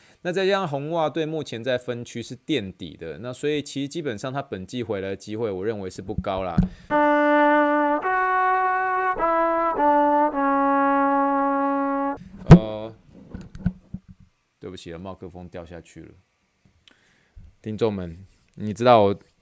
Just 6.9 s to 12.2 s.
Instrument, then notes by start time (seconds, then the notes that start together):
trombone
6.90 D4
8.02 F#4
9.18 E4
9.76 D4
10.32 C#4